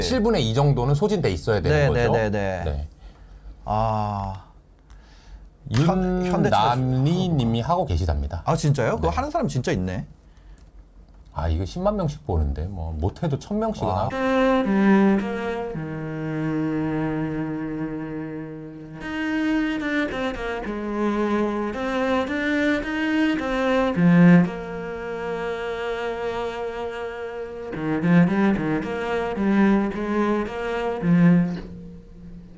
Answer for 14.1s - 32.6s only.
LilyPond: \new Staff \with { instrumentName = "cello" } { \time 4/4 \tempo 4 = 110 c'4 g4 ais4 dis4~ | dis1~ | dis4 dis'4. d'8 c'8 ais8 | gis2 c'4 d'4 |
dis'4 c'4 f4 ais4~ | ais1~ | ais4 dis8 f8 g8 dis8 ais4 | g4 gis4 ais4 f4 | }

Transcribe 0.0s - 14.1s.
7분의 2 정도는 소진돼 있어야 되는 네, 거죠. 네, 네, 네. 아. 현- 현대차 윤남리 님이 하고 계시답니다. 아, 진짜요? 그거 네. 하는 사람 진짜 있네. 아, 이거 10만 명씩 보는데 뭐 못해도 1000 명씩은 아.